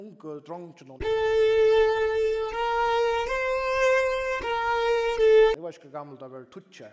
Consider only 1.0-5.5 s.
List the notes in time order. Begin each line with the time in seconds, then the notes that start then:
1.02 A4
2.52 A#4
3.27 C5
4.42 A#4
5.17 A4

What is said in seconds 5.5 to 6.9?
jeg var ikke gammel, det var tutsja,